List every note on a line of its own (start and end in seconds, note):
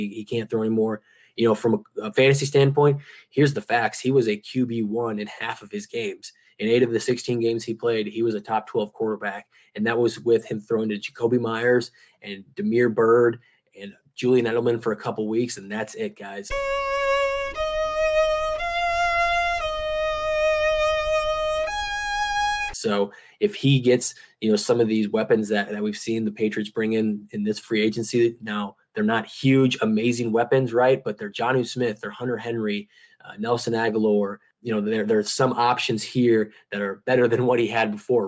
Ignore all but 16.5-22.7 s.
16.50 17.53 C#5
17.55 18.58 D#5
18.58 19.60 F5
19.60 21.67 D#5
21.67 22.70 G#5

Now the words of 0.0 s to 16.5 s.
He, he can't throw anymore. You know, from a, a fantasy standpoint, here's the facts. He was a QB one in half of his games. In eight of the 16 games he played, he was a top 12 quarterback, and that was with him throwing to Jakobi Meyers and Damiere Byrd and Julian Edelman for a couple weeks, and that's it, guys.